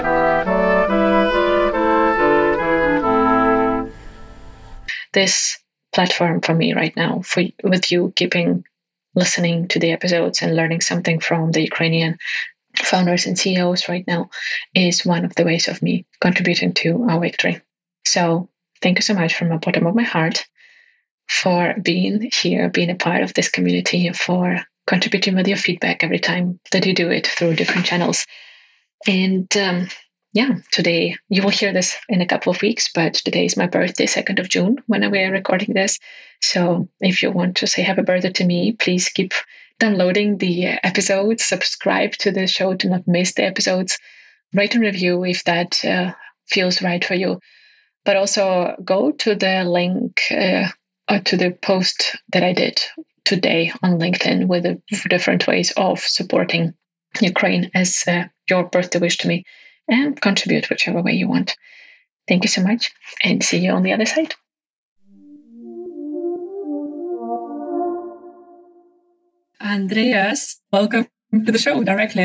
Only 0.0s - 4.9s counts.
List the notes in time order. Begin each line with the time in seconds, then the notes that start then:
0.00 E3 B3 G4 E5
0.44 F#3 A3 A4 D5
0.86 G3 E4 B4 E5
1.28 G#3 F4 D5
1.72 A3 E4 A4 C5
2.15 D3 F4 B4
2.57 E3 E4 G#4
2.82 D4
3.00 A2 C4 E4 A4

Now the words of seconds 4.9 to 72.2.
This platform for me right now, for with you keeping listening to the episodes and learning something from the Ukrainian founders and CEOs right now is one of the ways of me contributing to our victory. So thank you so much from the bottom of my heart for being here, being a part of this community, for contributing with your feedback every time that you do it through different channels. And um, yeah, today you will hear this in a couple of weeks, but today is my birthday, 2nd of June, when we are recording this. So if you want to say happy birthday to me, please keep downloading the episodes, subscribe to the show to not miss the episodes, write a review if that uh, feels right for you. But also go to the link uh, to the post that I did today on LinkedIn with the different ways of supporting Ukraine as uh, your birthday wish to me and contribute whichever way you want. Thank you so much and see you on the other side. Andreas, welcome to the show directly.